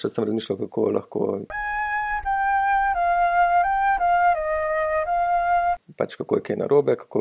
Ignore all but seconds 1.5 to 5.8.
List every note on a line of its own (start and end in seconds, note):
1.50 2.21 G#5
2.24 2.94 G5
2.94 3.63 F5
3.63 3.98 G5
3.99 4.34 F5
4.34 5.05 D#5
5.05 5.76 F5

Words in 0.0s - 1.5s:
čas sem razmišljal, kako, lahko,